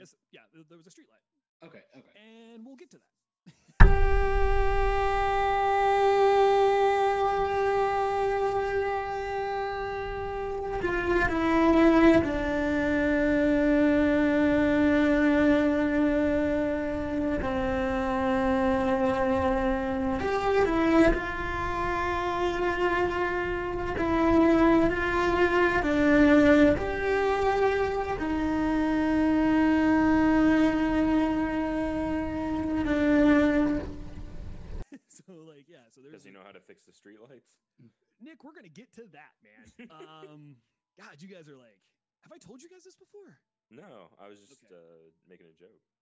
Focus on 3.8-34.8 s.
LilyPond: \new Staff \with { instrumentName = "cello" } { \time 4/4 \tempo 4 = 64 g'1~ | g'2.~ g'8 f'8 | e'4 d'2.~ | d'2~ d'8 c'4.~ |
c'4. g'8 e'8 f'4.~ | f'4. e'4 f'4 d'8~ | d'8 g'4. dis'2~ | dis'2. d'4 | }